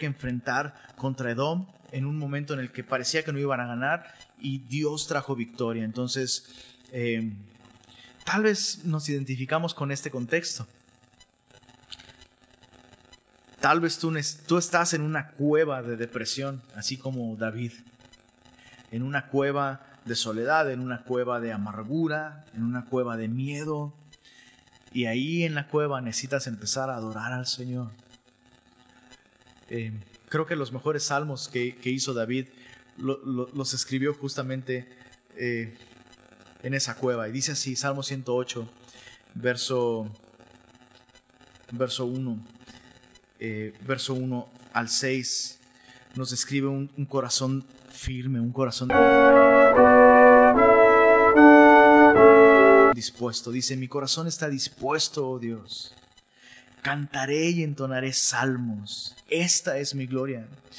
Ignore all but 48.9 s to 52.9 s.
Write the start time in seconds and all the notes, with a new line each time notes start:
48.90 A#3 C#4 C#5 F#5
49.34 E5
49.72 B3 F#4 B4 D5
50.53 C#4 E4 A4 E5
51.34 D4 F#5
52.14 A3 C#4 E5
52.54 G4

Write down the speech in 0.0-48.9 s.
que enfrentar contra Edom en un momento en el que parecía que no iban a ganar y Dios trajo victoria. Entonces, eh, tal vez nos identificamos con este contexto. Tal vez tú, estás en una cueva de depresión, así como David, en una cueva de soledad, en una cueva de amargura, en una cueva de miedo. Y ahí en la cueva necesitas empezar a adorar al Señor. Eh, creo que los mejores salmos que, hizo David los escribió justamente eh, en esa cueva. Y dice así, Salmo 108, verso verso 1, eh, verso 1 al 6, nos describe un, un corazón firme, un corazón